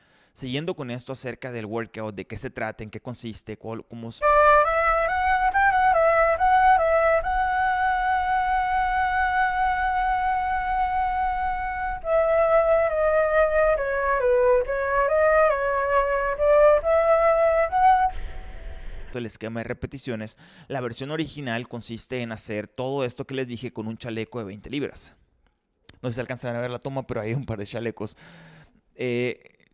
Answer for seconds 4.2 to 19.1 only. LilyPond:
\new Staff \with { instrumentName = "flute" } { \time 4/4 \tempo 4 = 138 d''4 e''4 fis''4 g''8 fis''8 | e''4 fis''4 e''4 fis''4~ | fis''1~ | fis''1~ |
fis''2 e''2 | dis''2 cis''4 b'4 | cis''4 dis''4 cis''2 | d''4 e''2 fis''4 | }